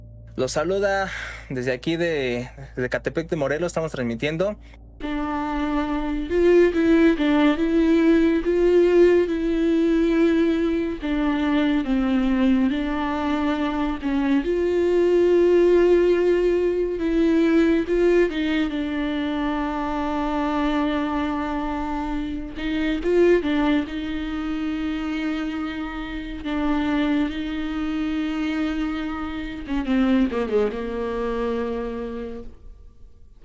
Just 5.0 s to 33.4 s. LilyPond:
\new Staff \with { instrumentName = "viola" } { \time 4/4 \tempo 4 = 70 d'4. f'8 e'8 d'8 e'4 | f'4 e'2 d'4 | c'4 d'4. cis'8 f'4~ | f'2 e'4 f'8 dis'8 |
d'1~ | d'8 dis'8 f'8 d'8 dis'2~ | dis'4 d'4 dis'2~ | dis'8. cis'16 c'8 ais16 gis16 ais2 | }